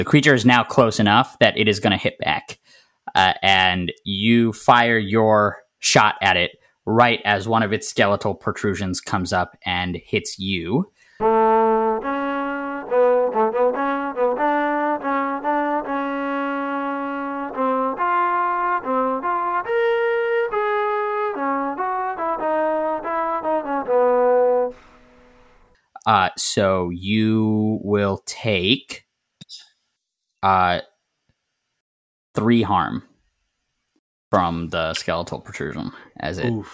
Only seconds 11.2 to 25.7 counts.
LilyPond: \new Staff \with { instrumentName = "trombone" } { \time 4/4 \tempo 4 = 142 a2 cis'2 | b4 a8 b8 cis'4 b8 d'8~ | d'4 cis'4 d'4 cis'4~ | cis'2. c'4 |
f'2 c'4 f'4 | ais'2 gis'2 | cis'4 fis'4 e'8 dis'4. | e'4 dis'8 cis'8 b2 | }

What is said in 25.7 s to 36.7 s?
Uh, so you will take uh, three harm from the skeletal protrusion as it, Oof.